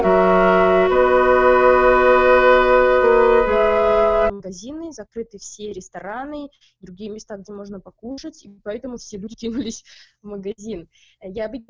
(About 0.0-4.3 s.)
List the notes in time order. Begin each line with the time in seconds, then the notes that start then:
0.00 F#3 F#4 A#4 E5
0.89 B3 B4 D#5
3.01 A#3
3.43 G#3 G#4
3.49 E5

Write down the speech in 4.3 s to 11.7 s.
магазины, закрыты все рестораны, другие места, где можно покушать, и поэтому все люди кинулись в магазин. Я бы не